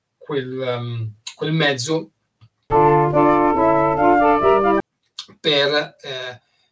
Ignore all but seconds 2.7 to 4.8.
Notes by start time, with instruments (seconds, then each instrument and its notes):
2.70 tuba D3, saxophone D4 F4, flute A4
3.12 tuba D4, saxophone F4 A4, flute D5
3.54 tuba C#4, saxophone E4, flute E5
3.96 tuba D4, saxophone F4, flute F5
4.18 saxophone A4 D5
4.40 tuba G3, saxophone A#4, flute E5
4.62 saxophone E4, flute F5
4.76 flute G5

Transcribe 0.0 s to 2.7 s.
quel, um, quel mezzo